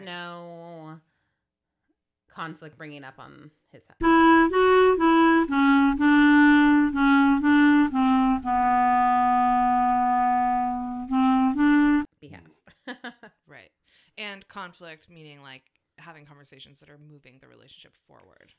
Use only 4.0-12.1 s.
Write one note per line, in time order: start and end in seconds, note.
4.01 4.49 E4
4.50 4.97 F#4
4.97 5.46 E4
5.48 5.96 C#4
5.97 6.92 D4
6.92 7.40 C#4
7.40 7.89 D4
7.90 8.39 C4
8.43 11.08 B3
11.08 11.54 C4
11.54 12.03 D4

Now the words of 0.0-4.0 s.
no conflict bringing up on his